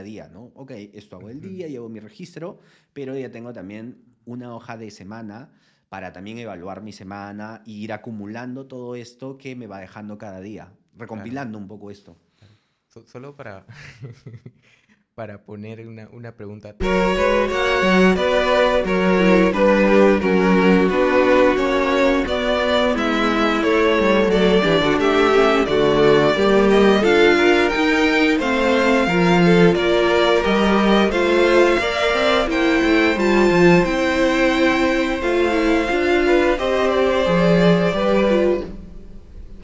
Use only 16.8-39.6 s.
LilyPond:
<<
  \new Staff \with { instrumentName = "violin" } { \time 4/4 \tempo 4 = 88 cis''4 fis''4 d''4 cis''4 | b'4 ais'4 b'4 cis''4 | d''4 e''4 cis''4 d''4 | e''4 d''4. dis''8 f''4 |
g''4 f''2 d''4 | dis''4 f''2 g''4 | a''4 g''2 f''4~ | f''4 dis''8 d''2~ d''8 | }
  \new Staff \with { instrumentName = "violin" } { \time 4/4 ais'8 b'8 cis''4 b'4 ais'4 | b'8 g'8 fis'2.~ | fis'4 e'2 a'8 g'16 fis'16 | g'4 fis'4 g'4 a'8 ais'8~ |
ais'4 c''4 ais'8 a'8 ais'4~ | ais'4 c''4 d''4 c''4~ | c''1~ | c''8 b'8 c''2 b'4 | }
  \new Staff \with { instrumentName = "viola" } { \time 4/4 fis'2.~ fis'8 e'8 | d'4 cis'4 d'4 cis'4 | b2 a4. d'8~ | d'8 cis'8 a4 ais4 f'4 |
dis'4 c'4 f'2 | g'4 f'4 ais'4 e'4 | f'4 e'2 f'8 e'8 | f'4 g'4 gis'4 g'8 f'8 | }
  \new Staff \with { instrumentName = "cello" } { \time 4/4 fis8 gis8 ais8 fis8 b4 fis4 | g4 fis4 b4 ais4 | b4 gis4 a8 g8 fis8 e16 d16 | a4 d4 g4 d'4 |
dis'4 a4 f4 ais4 | g4 a4 ais8 c'8 ais8 a8 | g8 f8 c'2 a4 | d'4 c'4 f4 g4 | }
>>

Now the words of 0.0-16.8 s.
a día, ¿no? Ok, esto hago el día, llevo mi registro, pero ya tengo también una hoja de semana para también evaluar mi semana e ir acumulando todo esto que me va dejando cada día, recompilando un poco esto. Solo para para poner una, una, pregunta.